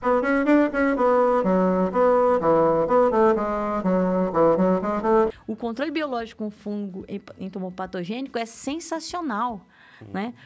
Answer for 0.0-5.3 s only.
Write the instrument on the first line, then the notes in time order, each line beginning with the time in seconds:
bassoon
0.02 B3
0.21 C#4
0.45 D4
0.72 C#4
0.96 B3
1.43 F#3
1.92 B3
2.40 E3
2.87 B3
3.10 A3
3.35 G#3
3.83 F#3
4.32 E3
4.56 F#3
4.81 G#3
5.02 A3